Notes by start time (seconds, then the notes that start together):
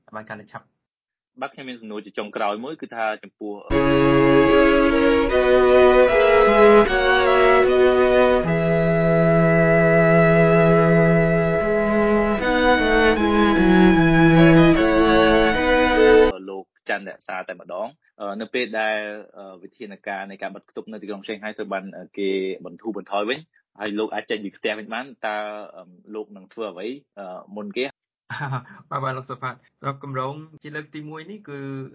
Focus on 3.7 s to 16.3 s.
3.70 C#3 E4 G#4 C#5
4.51 C#4
4.89 A#4
5.28 B3 F#4 B4 D#5
6.07 A#3 G#4 E5
6.45 G#3
6.85 A#3 F#4 C#5 F#5
7.25 E5
7.63 B3 B4 D#5
8.43 E3 G#4 E5
11.60 G#3
12.39 B3 D#4 F#5
12.78 A3
13.16 G#3 E4 G#5
13.58 F#3
13.94 E3
14.35 C#5
14.56 D#5
14.75 A3 C#5 F#5
15.52 B3 D#4 B4
15.95 A4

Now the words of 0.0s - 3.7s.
បានកាន់តែឆាប់បាទខ្ញុំមានសំណួរជាចុងក្រោយមួយគឺថាចំពោះ